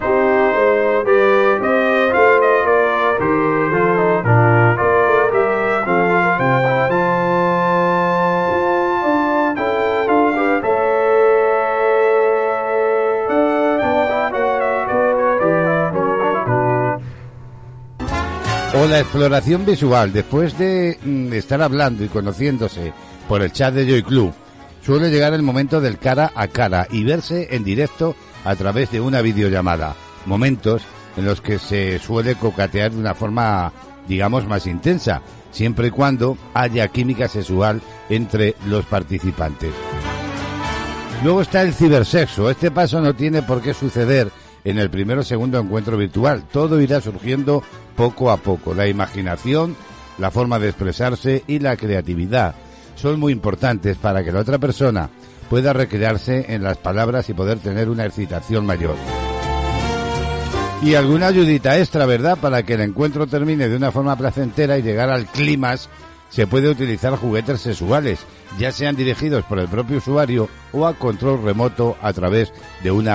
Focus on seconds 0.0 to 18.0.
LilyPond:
<<
  \new Staff \with { instrumentName = "trumpet" } { \time 4/4 \tempo 4 = 113 c''2 d''4 dis''4 | f''8 dis''8 d''4 c''2 | ais'4 d''4 e''4 f''4 | g''4 a''2.~ |
a''2 g''4 f''4 | e''1~ | e''4 fis''4 g''4 fis''8 e''8 | d''8 cis''8 d''4 cis''4 b'4 | }
  \new Staff \with { instrumentName = "horn" } { \time 4/4 g'4 c''4 b'4 c''4~ | c''4 ais'2 a'4 | f'4 ais'2 a'8. ais'16 | c''1~ |
c''4 d''4 a'4. b'8 | cis''1~ | cis''4 d''2 cis''4 | b'2 ais'4 fis'4 | }
  \new Staff \with { instrumentName = "trombone" } { \time 4/4 dis'2 g'2 | f'2 g'4 f'8 dis'8 | d'4 f'4 g'4 c'8 f'8~ | f'8 e'8 f'2.~ |
f'2 e'4 f'8 g'8 | a'1~ | a'2 d'8 e'8 fis'4~ | fis'4 g'8 e'8 cis'8 d'16 e'16 d'4 | }
  \new Staff \with { instrumentName = "tuba" } { \time 4/4 c'4 gis4 g4 c'4 | a4 ais4 dis4 f4 | ais,4 ais8 a8 g4 f4 | c4 f2. |
f'4 d'4 cis'4 d'4 | a1~ | a4 d'4 b4 ais4 | b4 e4 fis4 b,4 | }
>>